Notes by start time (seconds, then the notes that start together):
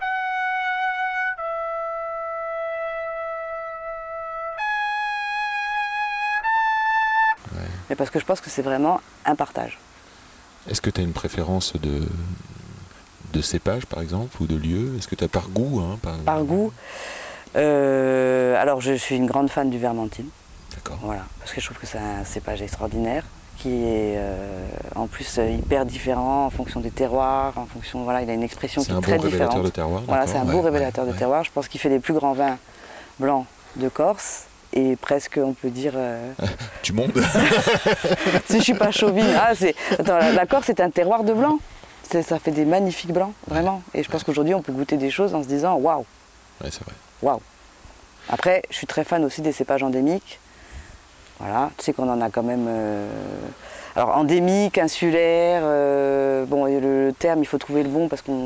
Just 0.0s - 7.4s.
0.00 F#5
1.36 E5
4.57 G#5
6.43 A5